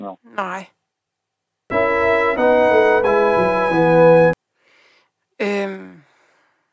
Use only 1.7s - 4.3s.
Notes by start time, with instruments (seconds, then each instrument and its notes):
1.70 tuba C#4, trombone E4, horn A#4, trumpet E5
2.36 tuba B3, trombone D#4, horn B4, trumpet F#5
2.70 tuba A3
3.03 tuba G#3, trombone E4, trumpet G#5
3.37 tuba F#3
3.69 tuba E3, trombone B3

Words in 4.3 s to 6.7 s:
Øhm.